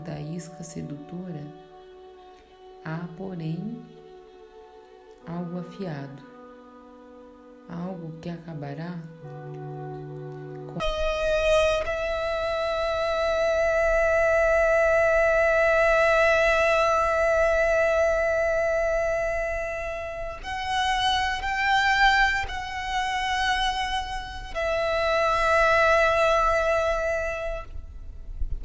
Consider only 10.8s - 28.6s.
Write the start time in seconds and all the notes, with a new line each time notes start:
10.80 D#5
11.85 E5
20.43 F#5
21.41 G5
22.48 F#5
24.54 E5